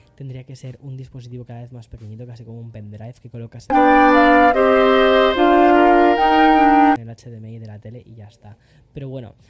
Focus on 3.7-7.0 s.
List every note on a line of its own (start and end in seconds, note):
3.70 4.53 B3
3.70 4.51 D4
3.70 4.54 D5
3.70 4.12 G5
4.13 4.53 F5
4.53 5.34 C4
4.53 5.35 G4
4.53 5.74 C5
4.53 5.34 D#5
5.35 6.16 D4
5.35 6.16 F4
5.35 6.15 F5
5.74 6.95 A#4
6.15 6.56 D#4
6.15 6.96 D#4
6.15 6.96 G5
6.56 6.96 D4